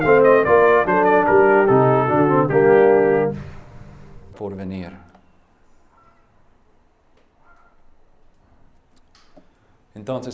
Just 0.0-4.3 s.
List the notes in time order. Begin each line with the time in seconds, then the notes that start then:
0.00 A3 C4 C5 F5
0.23 D#5
0.43 A#3 F4 A#4 D5
0.85 F#3 D4 A4 C5
1.04 D5
1.26 G3 G4 A#4
1.67 C3 D#4 A4
2.04 D3 D4 F#4
2.28 C4
2.48 G3 A#3 D4 G4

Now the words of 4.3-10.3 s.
por venir. Entonces,